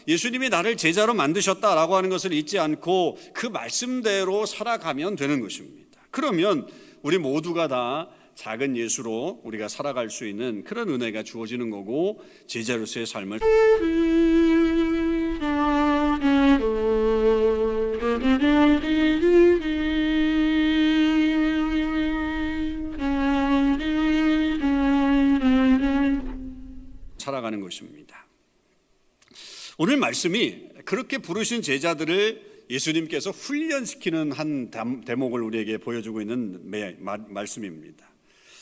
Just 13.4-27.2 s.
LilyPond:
\new Staff \with { instrumentName = "viola" } { \time 4/4 \tempo 4 = 150 a'4 e'2.~ | e'4 d'2 cis'4 | a2.~ a8 ais8 | c'8 d'4 dis'4 f'4 dis'8~ |
dis'1~ | dis'1 | cis'2 dis'2 | cis'2 c'4 cis'4 | }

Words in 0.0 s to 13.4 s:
예수님이 나를 제자로 만드셨다라고 하는 것을 잊지 않고 그 말씀대로 살아가면 되는 것입니다. 그러면 우리 모두가 다 작은 예수로 우리가 살아갈 수 있는 그런 은혜가 주어지는 거고 제자로서의 삶을